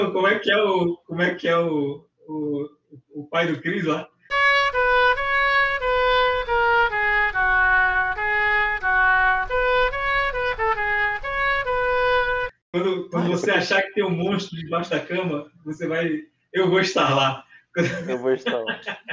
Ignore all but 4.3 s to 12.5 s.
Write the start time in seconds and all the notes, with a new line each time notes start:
4.30 C#5
4.73 B4
5.16 C#5
5.80 B4
6.47 A#4
6.90 G#4
7.33 F#4
8.16 G#4
8.81 F#4
9.49 B4
9.91 C#5
10.33 B4
10.58 A4
10.75 G#4
11.23 C#5
11.65 B4